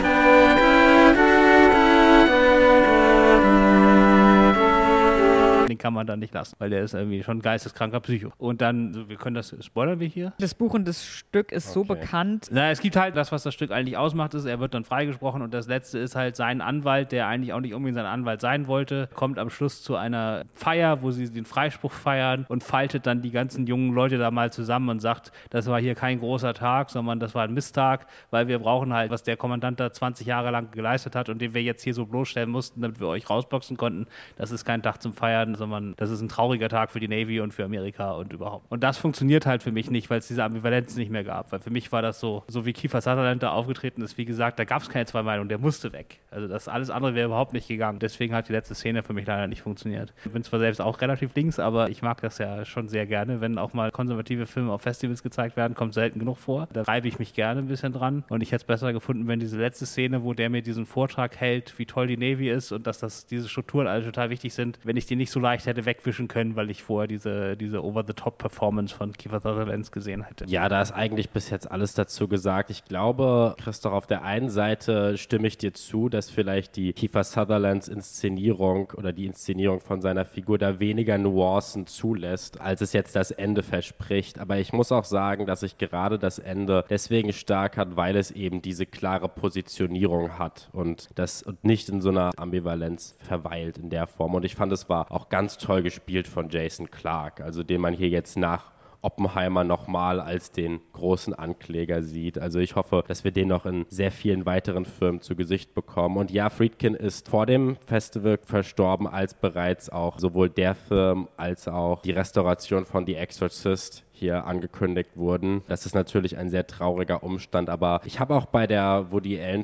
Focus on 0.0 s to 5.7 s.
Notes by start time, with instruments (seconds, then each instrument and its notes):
0.00 cello B3 D4, saxophone B4, oboe G5
0.58 cello C#4 E4
1.14 cello D4 F#4, saxophone A4, oboe F#5
1.71 cello C#4 E4
2.27 cello B3 D4, saxophone B4
2.85 cello A3
3.42 cello G3, oboe E5
4.54 cello A3 C#4, saxophone A4
5.13 saxophone G4